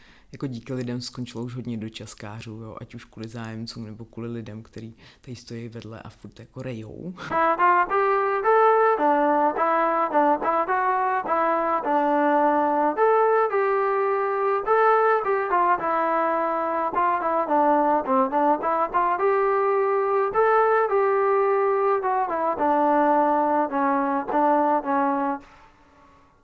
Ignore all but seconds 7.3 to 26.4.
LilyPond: \new Staff \with { instrumentName = "trombone" } { \time 4/4 \tempo 4 = 106 e'8 f'8 g'4 a'4 d'4 | e'4 d'8 e'8 fis'4 e'4 | d'2 a'4 g'4~ | g'4 a'4 g'8 f'8 e'4~ |
e'4 f'8 e'8 d'4 c'8 d'8 | e'8 f'8 g'2 a'4 | g'2 fis'8 e'8 d'4~ | d'4 cis'4 d'4 cis'4 | }